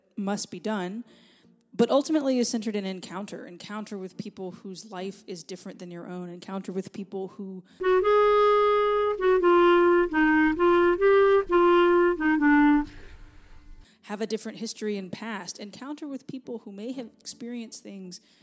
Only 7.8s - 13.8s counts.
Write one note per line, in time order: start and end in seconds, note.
7.80 8.01 F#4
8.01 9.16 G#4
9.18 9.40 F#4
9.40 10.08 F4
10.09 10.55 D#4
10.55 10.97 F4
10.97 11.43 G4
11.49 12.16 F4
12.16 12.37 D#4
12.37 12.83 D4